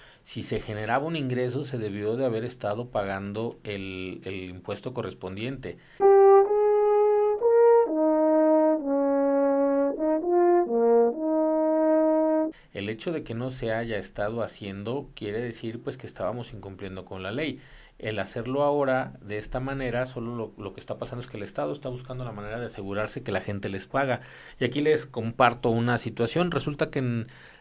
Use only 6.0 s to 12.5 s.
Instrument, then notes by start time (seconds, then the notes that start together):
horn
6.00 G4
6.45 G#4
7.41 A#4
7.86 D#4
8.79 C#4
9.97 D#4
10.22 F4
10.66 A#3
11.11 D#4